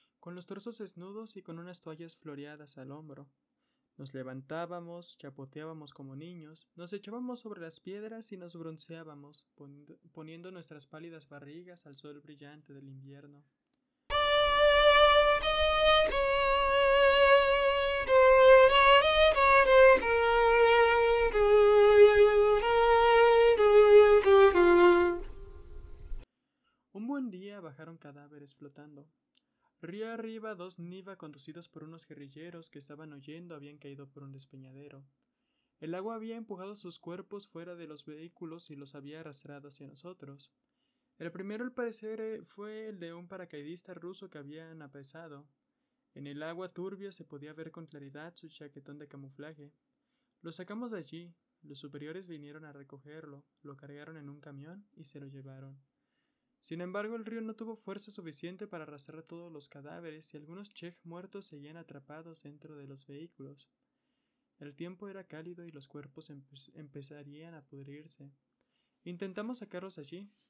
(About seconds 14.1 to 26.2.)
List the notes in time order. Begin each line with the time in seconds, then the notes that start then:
14.10 D5
15.42 D#5
16.10 C#5
18.07 C5
18.69 C#5
19.01 D#5
19.34 C#5
19.65 C5
20.01 A#4
21.32 G#4
22.61 A#4
23.57 G#4
24.24 G4
24.53 F4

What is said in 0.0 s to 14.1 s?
con los torsos desnudos y con unas toallas floreadas al hombro. Nos levantábamos, chapoteábamos como niños, nos echábamos sobre las piedras y nos bronceábamos, poniendo nuestras pálidas barrigas al sol brillante del invierno.